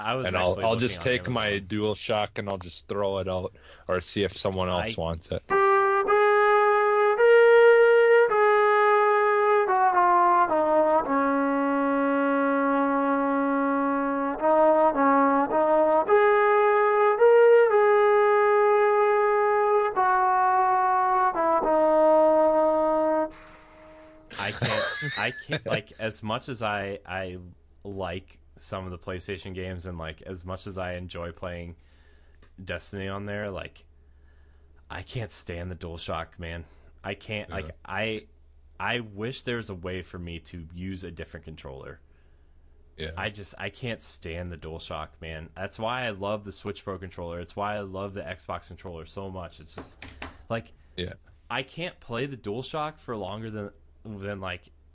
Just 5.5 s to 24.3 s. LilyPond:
\new Staff \with { instrumentName = "trombone" } { \time 4/4 \tempo 4 = 108 g'4 gis'2 ais'4~ | ais'4 gis'2~ gis'8 fis'8 | f'4 dis'4 cis'2~ | cis'1 |
dis'4 cis'4 dis'4 gis'4~ | gis'4 ais'4 gis'2~ | gis'2 fis'2~ | fis'8 e'8 dis'2. | }